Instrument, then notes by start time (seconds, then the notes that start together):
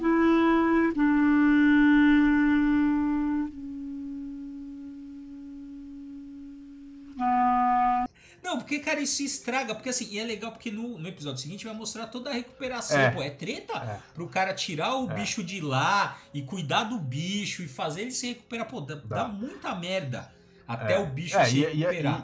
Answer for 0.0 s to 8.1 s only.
clarinet
0.00 E4
0.95 D4
3.48 C#4
7.17 B3